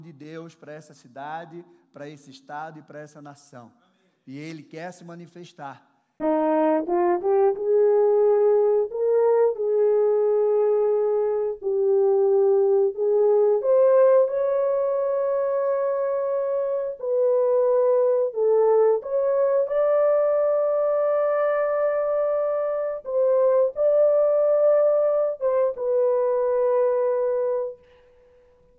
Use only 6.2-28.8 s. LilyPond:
\new Staff \with { instrumentName = "horn" } { \time 4/4 \tempo 4 = 89 dis'4 f'8 g'8 gis'2 | ais'4 gis'2. | g'2 gis'4 c''4 | cis''1 |
b'2 a'4 cis''4 | d''1~ | d''4 c''4 d''2~ | d''8 c''8 b'2. | }